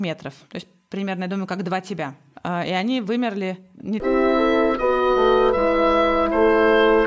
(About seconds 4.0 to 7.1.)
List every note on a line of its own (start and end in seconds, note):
4.00 4.78 C4
4.00 4.78 E4
4.00 4.37 G4
4.00 4.78 E5
4.37 4.75 A4
4.78 5.15 B3
4.78 5.56 F#4
4.78 6.32 B4
4.78 5.52 D#5
5.15 5.54 A3
5.52 6.31 G#3
5.52 7.06 E4
5.52 6.29 E5
6.31 7.06 A3
6.31 7.06 A4
6.31 7.06 C5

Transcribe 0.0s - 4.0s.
метров. То есть примерно, я думаю, как два тебя. А, и они вымерли не